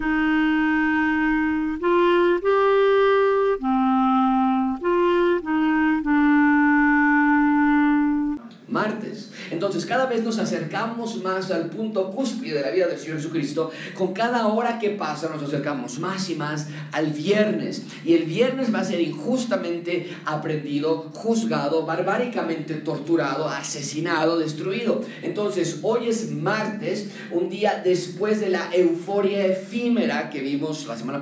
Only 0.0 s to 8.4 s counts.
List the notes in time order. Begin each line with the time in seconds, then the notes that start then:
0.00 D#4
1.79 F4
2.41 G4
3.58 C4
4.81 F4
5.42 D#4
6.02 D4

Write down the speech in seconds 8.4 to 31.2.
Martes. Entonces cada vez nos acercamos más al punto cúspide de la vida del Señor Jesucristo. Con cada hora que pasa nos acercamos más y más al viernes. Y el viernes va a ser injustamente aprendido, juzgado, barbáricamente torturado, asesinado, destruido. Entonces hoy es martes, un día después de la euforia efímera que vimos la semana